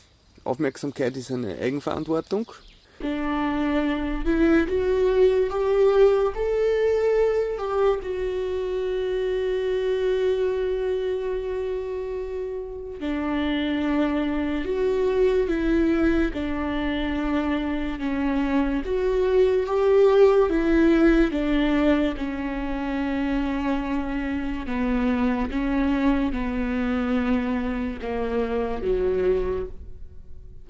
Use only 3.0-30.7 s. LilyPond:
\new Staff \with { instrumentName = "viola" } { \time 4/4 \tempo 4 = 72 d'4. e'8 fis'4 g'4 | a'4. g'8 fis'2~ | fis'1 | d'2 fis'4 e'4 |
d'2 cis'4 fis'4 | g'4 e'4 d'4 cis'4~ | cis'2 b4 cis'4 | b2 ais4 fis4 | }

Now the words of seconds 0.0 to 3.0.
Aufmerksamkeit ist eine Eigenverantwortung.